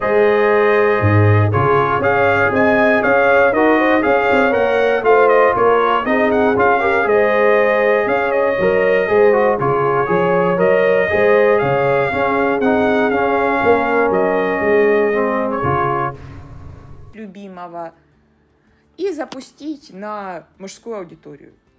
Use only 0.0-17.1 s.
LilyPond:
<<
  \new Staff \with { instrumentName = "trumpet" } { \time 4/4 \tempo 4 = 119 dis''2. cis''4 | f''4 gis''4 f''4 dis''4 | f''4 fis''4 f''8 dis''8 cis''4 | dis''8 fis''8 f''4 dis''2 |
f''8 dis''2~ dis''8 cis''4~ | cis''4 dis''2 f''4~ | f''4 fis''4 f''2 | dis''2~ dis''8. cis''4~ cis''16 | }
  \new Staff \with { instrumentName = "horn" } { \time 4/4 c''2. gis'4 | cis''4 dis''4 cis''4 ais'8 c''8 | cis''2 c''4 ais'4 | gis'4. ais'8 c''2 |
cis''2 c''4 gis'4 | cis''2 c''4 cis''4 | gis'2. ais'4~ | ais'4 gis'2. | }
  \new Staff \with { instrumentName = "trombone" } { \time 4/4 gis'2. f'4 | gis'2. fis'4 | gis'4 ais'4 f'2 | dis'4 f'8 g'8 gis'2~ |
gis'4 ais'4 gis'8 fis'8 f'4 | gis'4 ais'4 gis'2 | cis'4 dis'4 cis'2~ | cis'2 c'4 f'4 | }
  \new Staff \with { instrumentName = "tuba" } { \time 4/4 gis2 gis,4 cis4 | cis'4 c'4 cis'4 dis'4 | cis'8 c'8 ais4 a4 ais4 | c'4 cis'4 gis2 |
cis'4 fis4 gis4 cis4 | f4 fis4 gis4 cis4 | cis'4 c'4 cis'4 ais4 | fis4 gis2 cis4 | }
>>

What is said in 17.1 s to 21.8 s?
любимого и запустить на мужскую аудиторию.